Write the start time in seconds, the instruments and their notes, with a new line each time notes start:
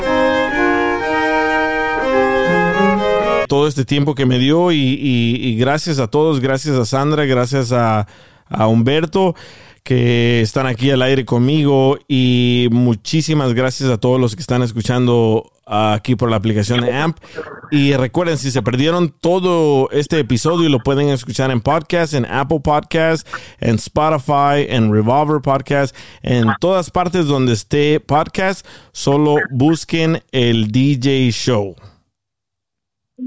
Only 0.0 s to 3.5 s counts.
0.00 double bass C4, saxophone D#4, violin C5, clarinet G#5
0.50 double bass D4, saxophone F4, violin A#4
0.99 double bass D#4, saxophone D#4, clarinet G5
1.99 double bass C4, violin C5
2.10 saxophone G4, clarinet G#5
2.46 double bass F3, saxophone G#4
2.72 double bass G3, violin C#5
2.96 double bass G#3, violin C5, clarinet D#5
3.22 double bass A#3, violin C#5